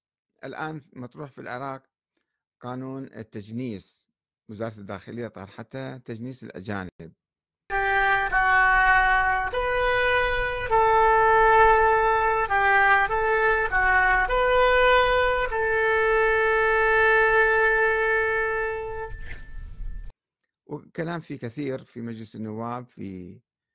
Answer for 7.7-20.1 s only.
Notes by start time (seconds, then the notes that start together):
7.70 G4
8.31 F#4
9.52 B4
10.70 A4
12.48 G4
13.08 A4
13.71 F#4
14.28 B4
15.50 A4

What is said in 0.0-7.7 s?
الآن مطروح في العراق قانون التجنيس. وزارة الداخلية طرحته تجنيس الأجانب.